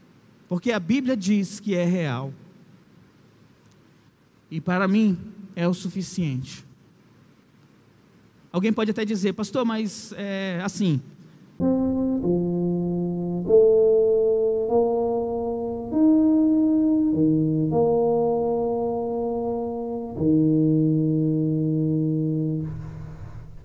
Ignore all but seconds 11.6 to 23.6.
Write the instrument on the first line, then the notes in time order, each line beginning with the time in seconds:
tuba
11.60 C4
12.23 F3
13.47 A3
14.69 A#3
15.91 D#4
17.12 D#3
17.71 A#3
20.17 D#3